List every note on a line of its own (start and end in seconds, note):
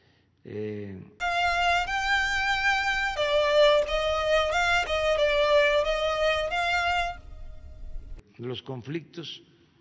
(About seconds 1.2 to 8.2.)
1.20 1.86 F5
1.86 3.16 G5
3.16 3.82 D5
3.87 4.52 D#5
4.52 4.85 F5
4.86 5.17 D#5
5.17 5.84 D5
5.84 6.50 D#5
6.50 7.17 F5